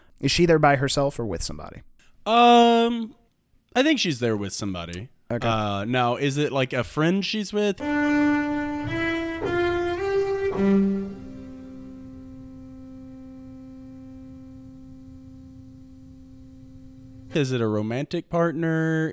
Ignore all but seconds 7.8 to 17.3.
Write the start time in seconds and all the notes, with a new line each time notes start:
7.80 D4
8.87 E4
9.45 F4
9.97 G4
10.55 G3
11.09 C4